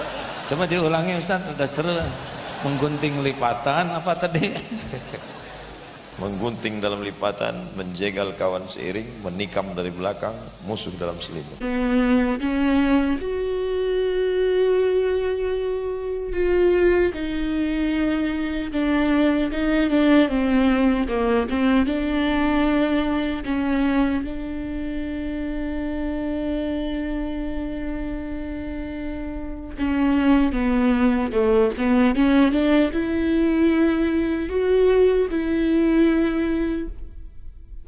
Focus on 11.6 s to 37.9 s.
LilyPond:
\new Staff \with { instrumentName = "viola" } { \time 4/4 \tempo 4 = 76 b4 cis'4 fis'2~ | fis'2 f'4 dis'4~ | dis'4 d'4 dis'8 d'8 c'4 | ais8 c'8 d'2 cis'4 |
d'1~ | d'2. cis'4 | b4 a8 b8 cis'8 d'8 e'4~ | e'4 fis'4 e'2 | }